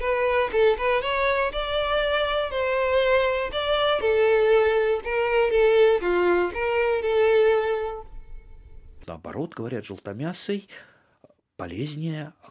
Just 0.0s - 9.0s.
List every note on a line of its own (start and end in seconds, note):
0.00 0.50 B4
0.52 0.77 A4
0.77 1.01 B4
1.01 1.51 C#5
1.52 2.50 D5
2.50 3.50 C5
3.52 4.00 D5
4.00 5.00 A4
5.04 5.50 A#4
5.50 6.00 A4
6.01 6.51 F4
6.53 7.01 A#4
7.01 8.01 A4